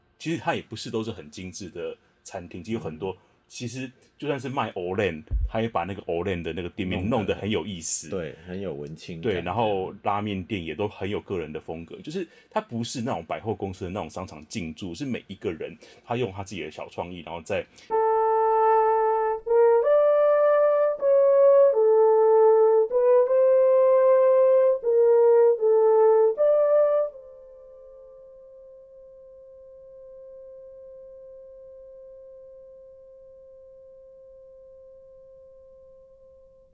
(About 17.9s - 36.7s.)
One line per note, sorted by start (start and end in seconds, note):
17.90 19.42 A4
19.46 19.82 A#4
19.82 20.98 D5
20.99 21.73 C#5
21.73 22.88 A4
22.90 23.27 B4
23.27 24.80 C5
24.82 25.58 A#4
25.58 26.35 A4
26.37 27.12 D5
27.12 36.74 C5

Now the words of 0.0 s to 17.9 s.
其实它也不是都是很精致的餐厅，其实有很多。其实就算是卖 Olen，他也把那个 Olen 的那个店面弄得很有意思，对，很有文青。对，然后拉面店也都很有个人的风格，就是它不是那种百货公司的那种商场进驻，是每一个人他用他自己的小创意，然后在